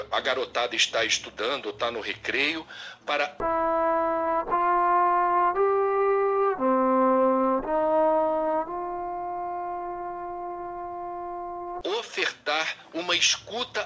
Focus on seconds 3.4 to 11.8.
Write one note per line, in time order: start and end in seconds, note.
3.40 4.45 E4
4.50 5.54 F4
5.54 6.57 G4
6.57 7.62 C4
7.63 8.66 D#4
8.66 11.81 F4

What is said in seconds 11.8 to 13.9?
ofertar uma escuta